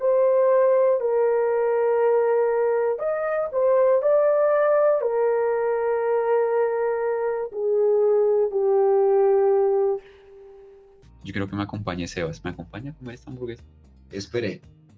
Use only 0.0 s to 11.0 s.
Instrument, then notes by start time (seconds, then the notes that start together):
horn
0.00 C5
1.00 A#4
2.99 D#5
3.52 C5
4.01 D5
5.01 A#4
7.52 G#4
8.51 G4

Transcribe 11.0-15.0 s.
Yo creo que me acompañe Sebas. ¿Me acompaña a comer esta hamburguesa? Espere.